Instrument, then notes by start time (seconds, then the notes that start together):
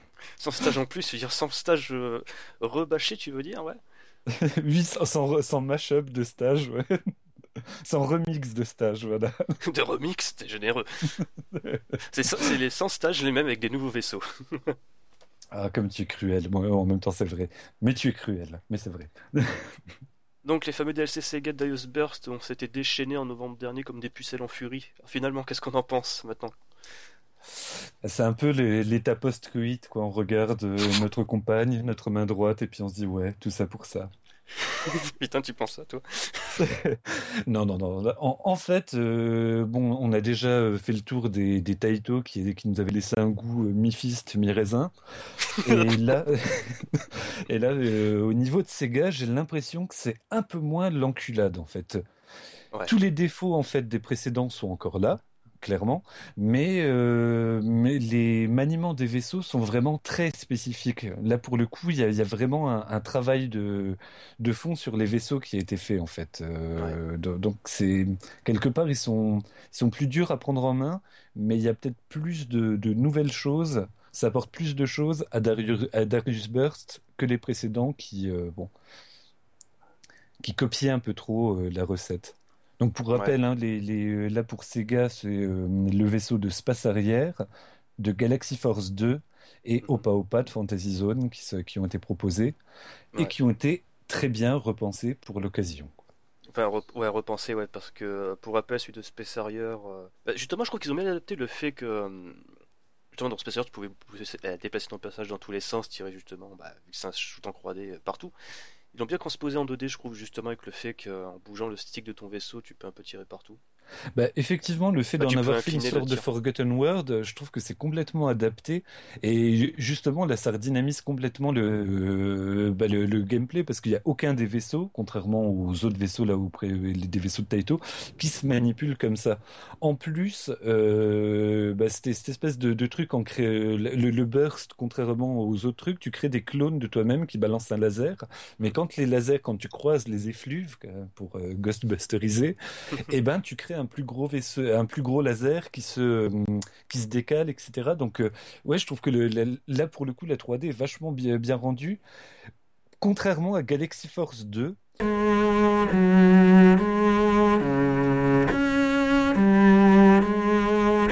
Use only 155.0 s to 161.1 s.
cello
155.00 G#3
155.91 F#3
156.78 G#3
157.60 C#3
158.51 C#4
159.35 G3
160.22 G#3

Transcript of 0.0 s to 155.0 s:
sans stage en plus, c'est-à-dire sans stage euh, rebâché, tu veux dire, ouais Oui, sans, sans mash-up de stage, ouais. Sans remix de stage, voilà. de remix, t'es généreux. c'est les 100 stages les mêmes avec des nouveaux vaisseaux. ah, comme tu es cruel. Moi, en même temps, c'est vrai. Mais tu es cruel, mais c'est vrai. Donc les fameux DLC Sega Darius Burst, on s'était déchaînés en novembre dernier comme des pucelles en furie. Finalement, qu'est-ce qu'on en pense maintenant? C'est un peu l'état post-coït, quoi. On regarde euh, notre compagne, notre main droite, et puis on se dit, ouais, tout ça pour ça. Putain, tu penses ça, toi Non, non, non. En, fait, euh, bon, on a déjà fait le tour des, des Taito qui, qui nous avaient laissé un goût euh, mi-fist, mi-raisin. Et là, et là au niveau de Sega, j'ai l'impression que c'est un peu moins l'enculade, en fait. Tous les défauts, en fait, des précédents sont encore là clairement, mais euh, mais les maniements des vaisseaux sont vraiment très spécifiques. Là, pour le coup, il y a, y a, vraiment un, un, travail de de fond sur les vaisseaux qui a été fait en fait. Euh, Donc c'est quelque part ils sont ils sont plus durs à prendre en main, mais il y a peut-être plus de, de nouvelles choses. Ça apporte plus de choses à Darius, à Darius Burst que les précédents qui euh, bon qui copiaient un peu trop euh, la recette. Donc pour rappel, hein, les, les, euh, là pour Sega, c'est euh, le vaisseau de Space Arrière, de Galaxy Force 2 et mhm. Opa Opa de Fantasy Zone qui, qui ont été proposés et qui ont été très bien repensés pour l'occasion. Enfin, ouais, repensés, ouais, parce que euh, pour rappel, celui de Space Harrier, bah, justement, je crois qu'ils ont bien adapté le fait que justement dans Space Harrier, tu pouvais déplacer ton personnage dans tous les sens, tirer justement, bah, vu que c'est un shoot en 3D partout. Ils l'ont bien transposé en 2D, je trouve, justement, avec le fait qu'en bougeant le stick de ton vaisseau, tu peux un peu tirer partout. Bah, effectivement, le fait bah, d'en avoir fait une sorte de Forgotten World, je trouve que c'est complètement adapté. Et justement, là, ça redynamise complètement le, euh, bah, le, gameplay parce qu'il n'y a aucun des vaisseaux, contrairement aux autres vaisseaux là où des vaisseaux de Taito, qui se manipulent comme ça. En plus, euh, bah, c'était cette espèce de, de truc en crée, le, le, burst, contrairement aux autres trucs, tu crées des clones de toi-même qui balancent un laser. Mais quand les lasers, quand tu croises les effluves pour euh, ghostbusteriser, et eh ben tu crées un plus gros vaisseau, un plus gros laser qui se euh, qui se décale, etc. Donc euh, ouais, je trouve que le, là pour le coup la 3D est vachement bien bien rendue, contrairement à Galaxy Force 2.